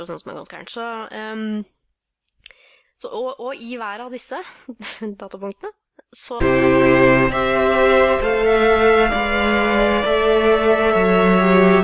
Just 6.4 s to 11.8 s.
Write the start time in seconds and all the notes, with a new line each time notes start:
6.40 C3 E4 G4 C5
7.28 C4 G4 C5 E5
8.20 A3 A4 F5
8.45 E5
9.10 G#3 B4 D5
10.05 A3 A4 E5
10.92 F#3 C#5
11.39 G4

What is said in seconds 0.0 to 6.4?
og sånn som er gått gærent. Så um, så, og, og, i hver av disse datapunktene så